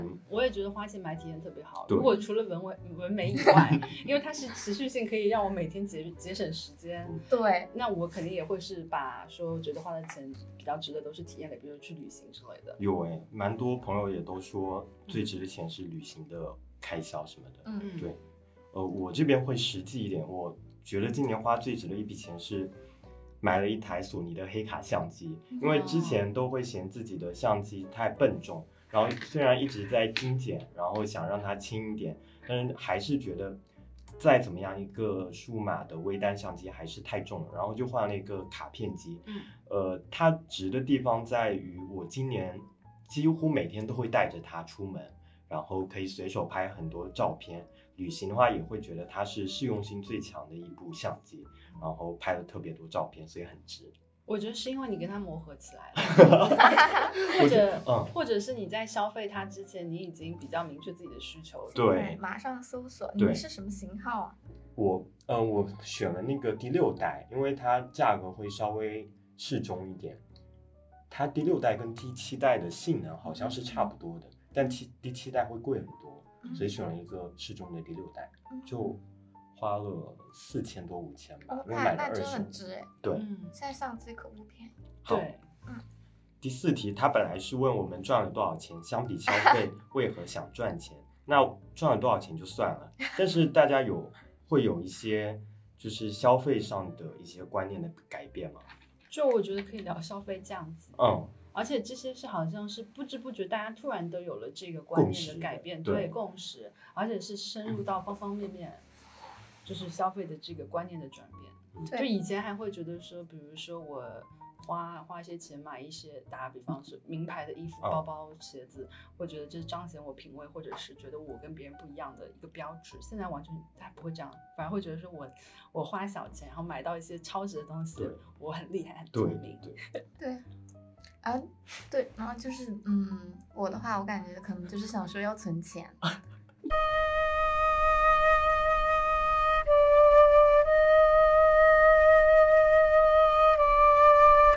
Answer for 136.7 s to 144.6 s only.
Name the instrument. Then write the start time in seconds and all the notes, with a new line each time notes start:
flute
136.70 D#5
139.65 D5
140.63 D#5
143.57 D5